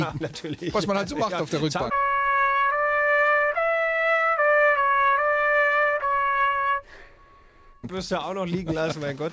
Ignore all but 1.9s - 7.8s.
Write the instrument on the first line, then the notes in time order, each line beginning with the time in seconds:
trumpet
1.90 C#5
2.71 D5
3.55 E5
4.37 D5
4.76 C#5
5.17 D5
6.01 C#5